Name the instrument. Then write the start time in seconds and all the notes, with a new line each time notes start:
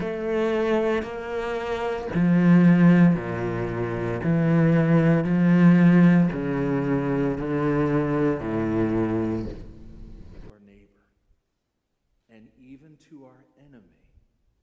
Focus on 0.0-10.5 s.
cello
0.00 A3
1.02 A#3
2.14 F3
3.15 A#2
4.23 E3
5.24 F3
6.32 C#3
7.37 D3
8.40 A2